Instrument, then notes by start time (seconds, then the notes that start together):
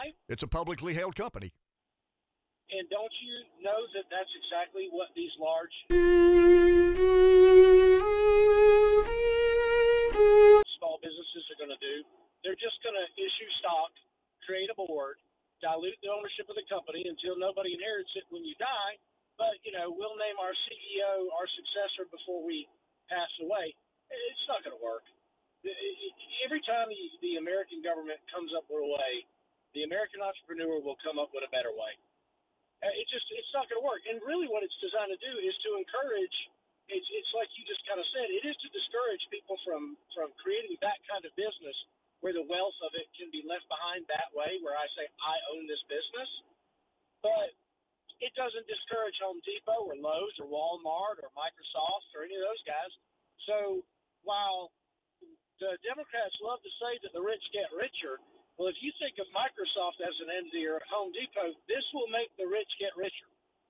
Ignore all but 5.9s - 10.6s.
viola
5.90 F4
6.95 F#4
8.00 G#4
9.06 A#4
10.13 G#4